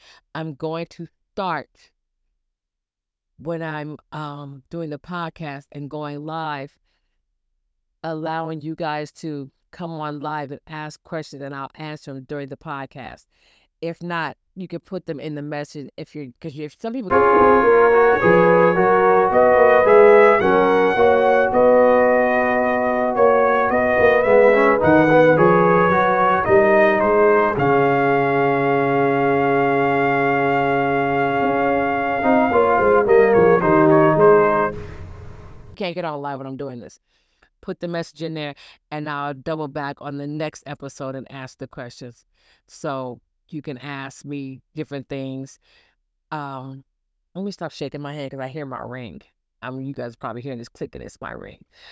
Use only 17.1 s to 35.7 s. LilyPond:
<<
  \new Staff \with { instrumentName = "trumpet" } { \time 4/4 \tempo 4 = 109 cis''1 | dis''4 e''4 fis''2 | dis''2. cis''4 | dis''4 e''4 fis''4 cis''4~ |
cis''4 dis''4 c''4 f''4~ | f''1~ | f''1~ | f''4 dis''8 cis''8 c''8 cis''8 c''4 | }
  \new Staff \with { instrumentName = "horn" } { \time 4/4 gis'4 ais'4 b'4 ais'4 | b'2 ais'4 cis''4 | b'2. cis''4 | b'1~ |
b'4 ais'4 gis'2~ | gis'1~ | gis'1 | cis''8 c''8 ais'8 gis'8 g'4 gis'4 | }
  \new Staff \with { instrumentName = "trombone" } { \time 4/4 f'4. fis'8 gis'4 fis'4~ | fis'4 gis'4 cis'4 fis'4~ | fis'1~ | fis'4 b8 cis'8 dis'8 b8 gis'4 |
fis'4 dis'2 cis'4~ | cis'1~ | cis'2.~ cis'8 dis'8 | f'4 ais4 dis'2 | }
  \new Staff \with { instrumentName = "tuba" } { \time 4/4 cis'8 c'8 ais4 f4 fis4 | b8 ais8 gis4 fis4 ais4 | b2. ais4 | b8 ais8 gis4 dis4 f4 |
fis4 g4 gis4 cis4~ | cis1~ | cis2 cis'4. c'8 | ais8 gis8 g8 f8 dis4 gis4 | }
>>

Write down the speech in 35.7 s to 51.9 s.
can't get on live when I'm doing this, put the message in there and I'll double back on the next episode and ask the questions. So you can ask me different things. Um, let me stop shaking my head because I hear my ring. I mean, you guys probably hearing this clicking. It's my ring.